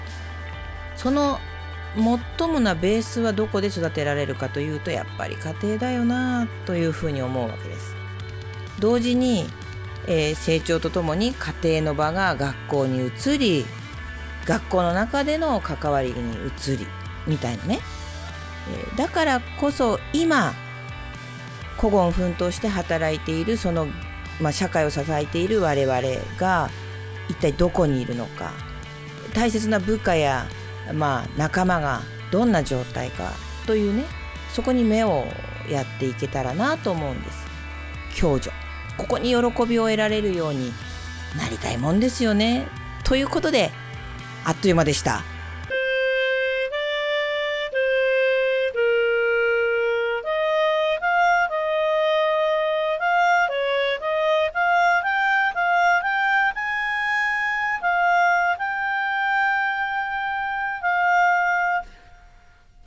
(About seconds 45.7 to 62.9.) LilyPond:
\new Staff \with { instrumentName = "clarinet" } { \time 4/4 \tempo 4 = 119 c''2 d''2 | c''2 ais'2~ | ais'4 dis''4. f''4 dis''8~ | dis''2~ dis''8 f''4 cis''8~ |
cis''8 dis''4 f''4 g''4 f''8~ | f''8 g''4 gis''2~ gis''8 | f''4. g''2~ g''8~ | g''2 f''2 | }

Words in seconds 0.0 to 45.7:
その最もなベースはどこで育てられるかというとやっぱり家庭だよなというふうに思うわけです。同時に、えー、成長とともに家庭の場が学校に移り学校の中での関わりに移りみたいなね、えー、だからこそ今孤言奮闘して働いているその、まあ、社会を支えている我々が一体どこにいるのか大切な部下やまあ、仲間がどんな状態かというねそこに目をやっていけたらなと思うんです。共助。ここに喜びを得られるようになりたいもんですよね。ということであっという間でした。